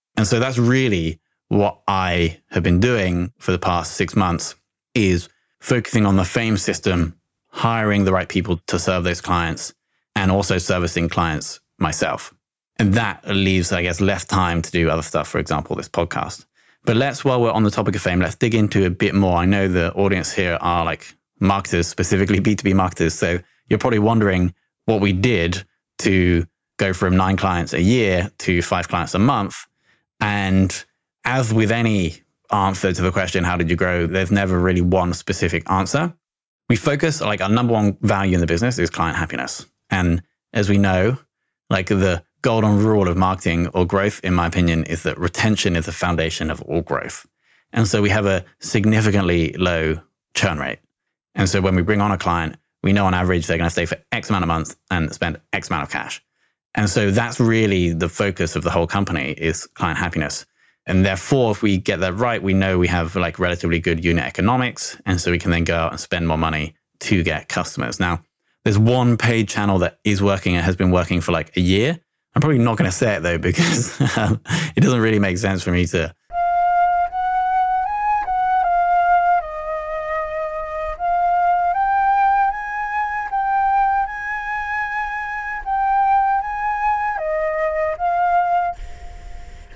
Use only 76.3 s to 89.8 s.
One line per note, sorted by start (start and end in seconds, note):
76.30 77.08 F5
77.09 77.85 F#5
77.85 78.24 G#5
78.25 78.63 F#5
78.63 79.40 F5
79.40 80.96 D#5
80.97 81.73 F5
81.73 82.51 G5
82.51 83.28 G#5
83.31 84.06 G5
84.06 85.62 G#5
85.64 86.41 G5
86.41 87.18 G#5
87.18 87.96 D#5
87.97 88.75 F5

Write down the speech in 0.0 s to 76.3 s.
And so that's really what I have been doing for the past six months is focusing on the fame system hiring the right people to serve those clients and also servicing clients myself. And that leaves, I guess, less time to do other stuff, for example, this podcast. But let's, while we're on the topic of fame, let's dig into a bit more. I know the audience here are like marketers, specifically B2B marketers. So you're probably wondering what we did to go from nine clients a year to five clients a month. And as with any answer to the question, how did you grow? There's never really one specific answer we focus like our number one value in the business is client happiness. And as we know, like the golden rule of marketing or growth, in my opinion, is that retention is the foundation of all growth. And so we have a significantly low churn rate. And so when we bring on a client, we know on average they're going to stay for X amount of months and spend X amount of cash. And so that's really the focus of the whole company is client happiness. And therefore, if we get that right, we know we have like relatively good unit economics. And so we can then go out and spend more money to get customers. Now, there's one paid channel that is working and has been working for like a year. I'm probably not going to say it though, because um, it doesn't really make sense for me to